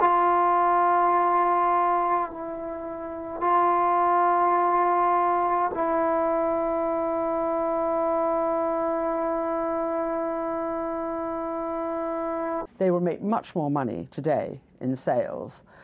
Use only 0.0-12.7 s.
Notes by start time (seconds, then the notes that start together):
0.00 F4
2.31 E4
3.40 F4
5.74 E4